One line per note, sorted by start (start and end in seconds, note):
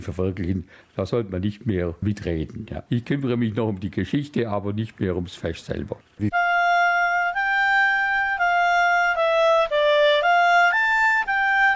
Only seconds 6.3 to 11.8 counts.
6.32 7.34 F5
7.34 8.38 G5
8.38 9.15 F5
9.15 9.67 E5
9.70 10.22 D5
10.22 10.72 F5
10.72 11.24 A5
11.26 11.75 G5